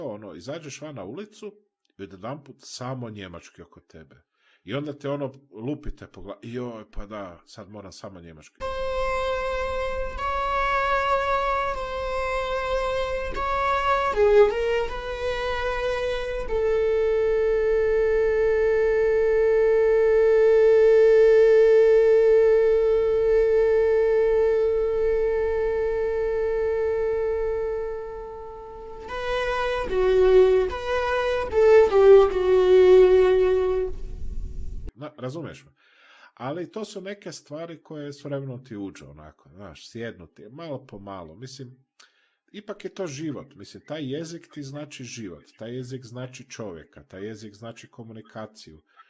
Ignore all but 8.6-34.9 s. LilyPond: \new Staff \with { instrumentName = "viola" } { \time 4/4 \tempo 4 = 76 c''2 cis''2 | c''2 cis''4 gis'8 ais'8 | b'2 a'2~ | a'1~ |
a'1~ | a'1~ | a'2 b'4 fis'4 | b'4 a'8 g'8 fis'2 | }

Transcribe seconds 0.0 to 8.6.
ono, izađeš van na ulicu i jedan put samo njemački oko tebe. I onda te ono lupite po glavi, joj, pa da, sad moram samo njemački.